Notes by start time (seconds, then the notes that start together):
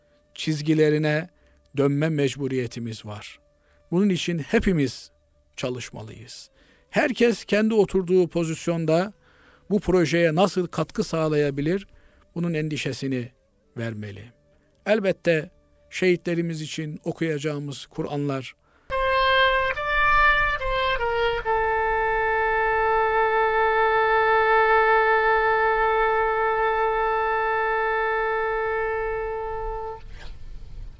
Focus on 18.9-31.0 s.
18.90 C5
19.75 D5
20.59 C5
20.99 A#4
21.44 A4